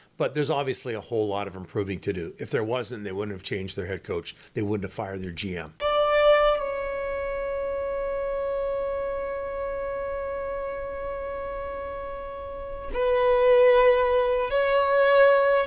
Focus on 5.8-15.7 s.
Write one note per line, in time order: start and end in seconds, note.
5.80 6.59 D5
6.59 12.90 C#5
12.93 14.50 B4
14.50 15.66 C#5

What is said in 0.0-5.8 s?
but there's obviously a whole lot of improving to do. If there wasn't, they wouldn't have changed their head coach. They wouldn't have fired their GM.